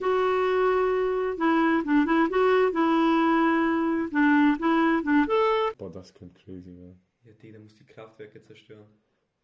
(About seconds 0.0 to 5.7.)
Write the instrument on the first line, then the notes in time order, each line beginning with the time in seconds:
clarinet
0.00 F#4
1.37 E4
1.84 D4
2.05 E4
2.29 F#4
2.71 E4
4.11 D4
4.59 E4
5.03 D4
5.27 A4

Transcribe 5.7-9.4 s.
Boah, das könnte crazy werden. Ja, der muss die Kraftwerke zerstören.